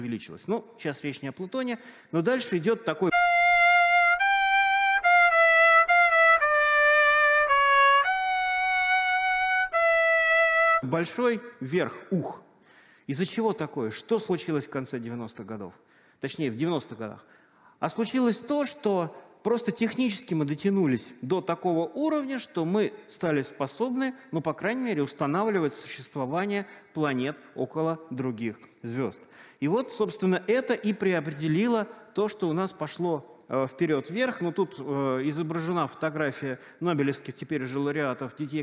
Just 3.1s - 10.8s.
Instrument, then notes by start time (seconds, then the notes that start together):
trumpet
3.11 F5
4.19 G5
5.03 F5
5.30 E5
5.88 F5
6.11 E5
6.40 D5
7.48 C#5
8.03 F#5
9.72 E5